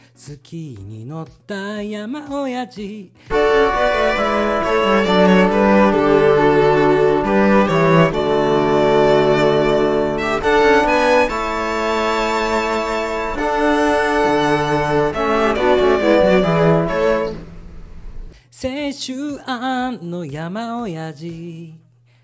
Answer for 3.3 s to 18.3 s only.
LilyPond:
<<
  \new Staff \with { instrumentName = "violin" } { \time 4/4 \tempo 4 = 137 d''2. cis''4 | d''8 cis''8 b'4 a'2~ | a'4 b'4 cis''4 d''4~ | d''2.~ d''8. e''16~ |
e''16 fis''4 gis''4 a''4.~ a''16~ | a''2. fis''4~ | fis''2. e''4 | d''2. cis''4 | }
  \new Staff \with { instrumentName = "viola" } { \time 4/4 a'4 b'2 a'4~ | a'4. g'4. fis'4~ | fis'4 g'2 fis'4~ | fis'2.~ fis'8. g'16~ |
g'16 a'4 b'4 cis''4.~ cis''16~ | cis''2. a'4~ | a'2.~ a'8 g'8 | fis'4 e'8 fis'8 gis'4 a'4 | }
  \new Staff \with { instrumentName = "trombone" } { \time 4/4 fis'2 e'2 | d'1~ | d'2 e'4 a4~ | a1~ |
a16 d'2 e'4.~ e'16~ | e'2. d'4~ | d'2. cis'4 | d'8 cis'8 b4 e'2 | }
  \new Staff \with { instrumentName = "cello" } { \time 4/4 d'8 cis'8 b8 a8 gis4 a8 g8 | fis4 g4 d2~ | d4 g4 e4 d4~ | d1~ |
d16 d'8 cis'8 b4 a4.~ a16~ | a2. d'4~ | d'4 d2 a4 | b8 a8 gis8 fis8 e4 a4 | }
>>